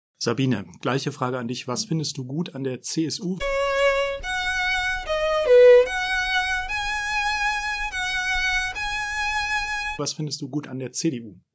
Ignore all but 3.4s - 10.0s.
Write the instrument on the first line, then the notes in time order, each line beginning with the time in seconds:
violin
3.40 C#5
4.23 F#5
5.06 D#5
5.46 B4
5.86 F#5
6.68 G#5
7.91 F#5
8.75 G#5